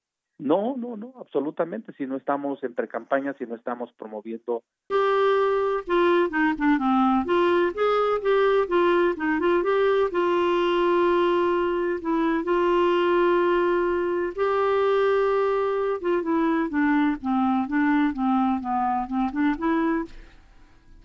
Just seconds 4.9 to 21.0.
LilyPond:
\new Staff \with { instrumentName = "clarinet" } { \time 4/4 \tempo 4 = 127 g'2 f'4 dis'8 d'8 | c'4 f'4 gis'4 g'4 | f'4 dis'8 f'8 g'4 f'4~ | f'2. e'4 |
f'1 | g'2.~ g'8 f'8 | e'4 d'4 c'4 d'4 | c'4 b4 c'8 d'8 e'4 | }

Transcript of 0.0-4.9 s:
no no no absolutamente. Si no estamos en precampaña si no estamos promoviendo